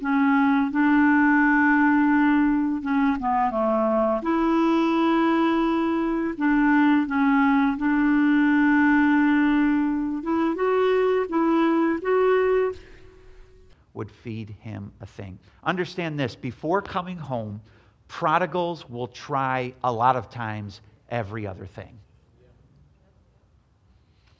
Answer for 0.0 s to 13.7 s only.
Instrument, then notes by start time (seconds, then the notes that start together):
clarinet
0.00 C#4
0.71 D4
2.81 C#4
3.19 B3
3.50 A3
4.22 E4
6.37 D4
7.06 C#4
7.77 D4
10.23 E4
10.55 F#4
11.29 E4
12.02 F#4